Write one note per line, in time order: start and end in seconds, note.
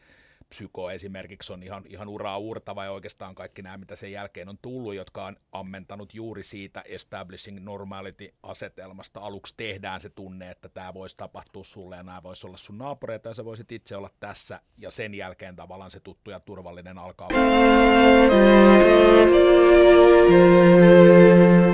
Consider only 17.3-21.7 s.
17.30 18.31 A3
17.30 18.31 C4
17.30 19.76 C5
17.30 18.29 F5
18.29 18.80 G3
18.29 21.74 F4
18.29 19.27 D#5
18.82 19.28 A3
19.28 20.26 A#3
19.28 20.30 D5
19.79 20.78 A#4
20.28 21.74 F3
20.28 21.74 C5
20.79 21.74 A4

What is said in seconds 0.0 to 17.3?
Psyko esimerkiksi on ihan, ihan uraa uurtava ja oikeastaan kaikki nämä, mitä sen jälkeen on tullut, jotka on ammentanut juuri siitä establishing normality-asetelmasta. Aluksi tehdään se tunne, että tämä voisi tapahtua sulle ja nämä voisi olla sun naapureita ja sä voisit itse olla tässä ja sen jälkeen tavallaan se tuttu ja turvallinen alkaa